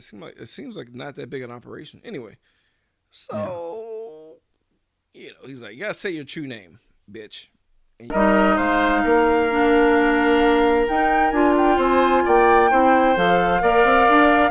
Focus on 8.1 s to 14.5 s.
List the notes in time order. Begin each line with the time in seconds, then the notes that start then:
8.10 G3 D#4 A#4 D#5
8.55 G#3 C5 F5
9.04 A#3 A#4
9.50 D4
10.87 D#4 G5
11.30 D4 F4 G#5
11.57 G5
11.76 C4 C5 G#5
12.25 A#3 D5 G5
12.70 C4 E4 C5
13.15 F3 A4 F5
13.60 A#3 A#4 D5
13.84 C4
14.09 D4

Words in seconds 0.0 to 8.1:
It seemed like it seems like not that big an operation. Anyway, so you know, he's like, you gotta say your true name, bitch, and